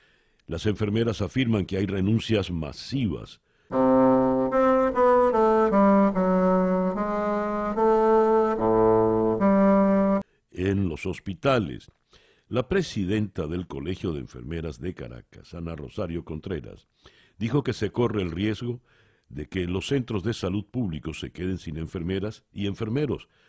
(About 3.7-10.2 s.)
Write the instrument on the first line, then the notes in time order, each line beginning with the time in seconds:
bassoon
3.71 C3
4.50 C4
4.94 B3
5.31 A3
5.70 G3
6.14 F#3
6.94 G#3
7.75 A3
8.57 A2
9.39 G3